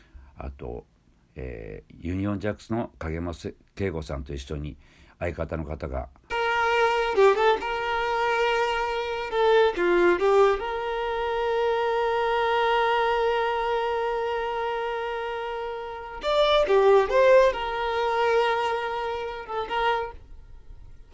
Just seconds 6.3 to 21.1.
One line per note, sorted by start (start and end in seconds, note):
6.30 7.15 A#4
7.15 7.35 G4
7.35 7.57 A4
7.61 9.30 A#4
9.30 9.73 A4
9.76 10.19 F4
10.19 10.59 G4
10.59 16.20 A#4
16.22 16.65 D5
16.67 17.09 G4
17.09 17.52 C5
17.52 19.46 A#4
19.46 19.67 A4
19.68 20.11 A#4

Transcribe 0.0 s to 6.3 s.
あと、えー、ユニオンジャックスの影山慶吾さんと一緒に相方の方が、